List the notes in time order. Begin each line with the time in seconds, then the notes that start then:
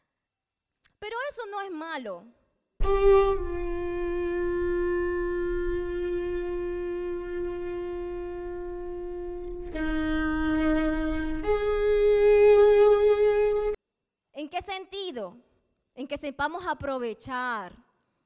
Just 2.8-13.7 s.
2.83 G4
3.37 F4
9.73 D#4
11.43 G#4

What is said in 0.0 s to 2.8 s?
Pero eso no es malo.